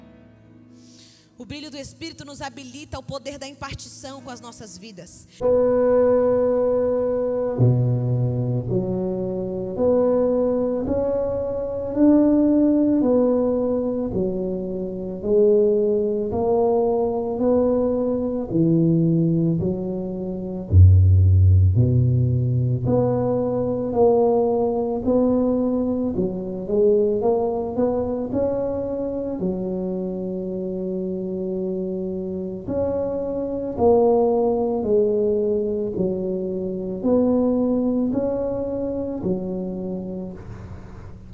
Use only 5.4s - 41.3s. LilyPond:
\new Staff \with { instrumentName = "tuba" } { \time 4/4 \tempo 4 = 55 b2 b,4 fis4 | b4 cis'4 d'4 b4 | fis4 gis4 ais4 b4 | e4 fis4 fis,4 b,4 |
b4 ais4 b4 fis8 gis8 | ais8 b8 cis'4 fis2~ | fis4 cis'4 ais4 gis4 | fis4 b4 cis'4 fis4 | }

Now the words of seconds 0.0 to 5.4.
O brilho do Espírito nos habilita ao poder da impartição com as nossas vidas.